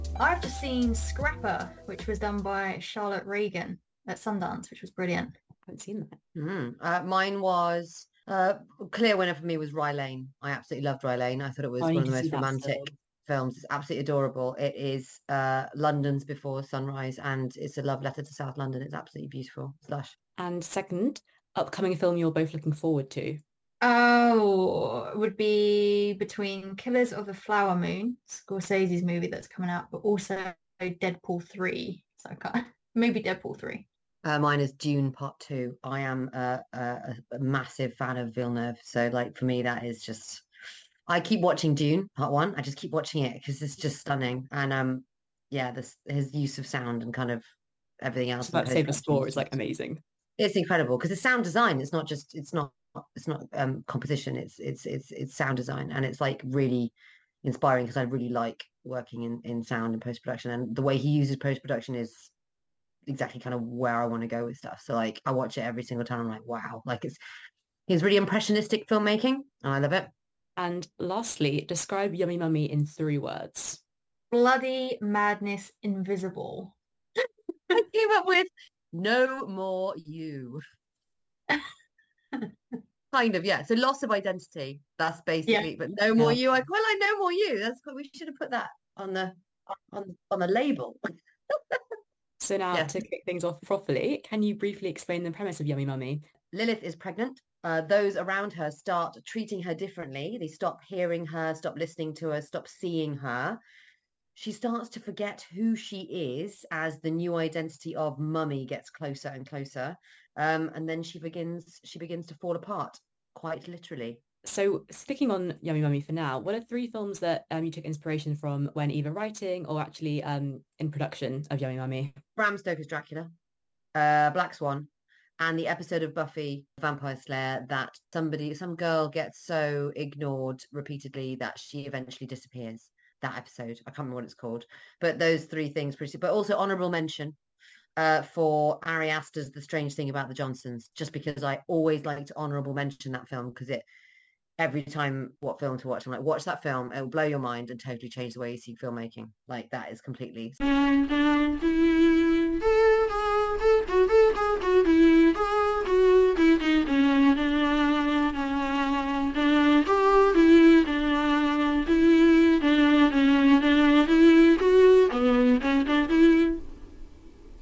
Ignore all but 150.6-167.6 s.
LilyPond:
\new Staff \with { instrumentName = "viola" } { \time 4/4 \tempo 4 = 120 cis'4 d'4 e'2 | a'4 gis'4 a'8 fis'8 a'8 gis'8 | fis'8 e'4 gis'4 fis'4 e'8 | dis'8 cis'4 d'2 cis'8~ |
cis'4. d'4 g'4 e'8~ | e'8 d'2 e'4. | d'4 cis'4 d'4 e'4 | fis'4 b4 cis'8 d'8 e'4 | }